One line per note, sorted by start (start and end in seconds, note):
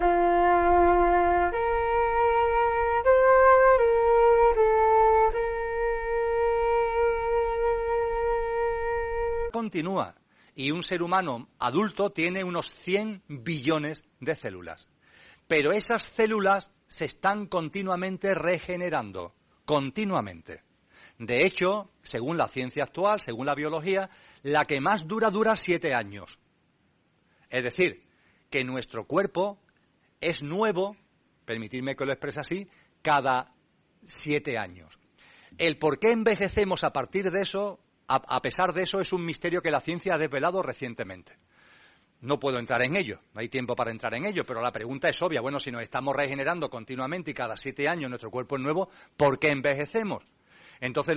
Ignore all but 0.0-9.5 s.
0.00 1.51 F4
1.52 3.04 A#4
3.04 3.78 C5
3.78 4.54 A#4
4.55 5.31 A4
5.32 9.50 A#4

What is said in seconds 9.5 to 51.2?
continúa. Y un ser humano adulto tiene unos 100 billones de células. Pero esas células se están continuamente regenerando, continuamente. De hecho, según la ciencia actual, según la biología, la que más dura dura siete años. Es decir, que nuestro cuerpo es nuevo, permitidme que lo exprese así, cada siete años. El por qué envejecemos a partir de eso, a, pesar de eso, es un misterio que la ciencia ha desvelado recientemente. No puedo entrar en ello, no hay tiempo para entrar en ello, pero la pregunta es obvia. Bueno, si nos estamos regenerando continuamente y cada siete años nuestro cuerpo es nuevo, ¿por qué envejecemos? Entonces